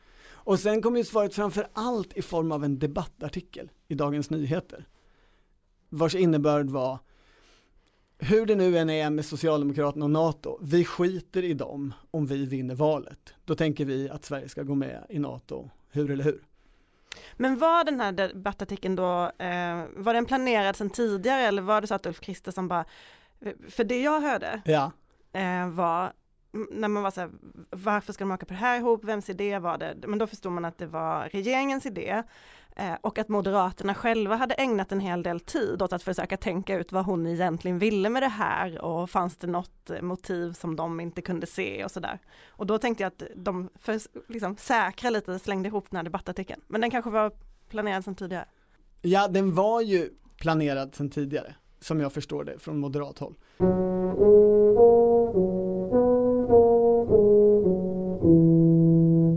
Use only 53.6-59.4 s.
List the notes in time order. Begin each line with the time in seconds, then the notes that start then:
53.60 F#3
54.19 G#3
54.75 A#3
55.33 F#3
55.91 B3
56.49 A#3
57.09 G#3
57.63 F#3
58.23 E3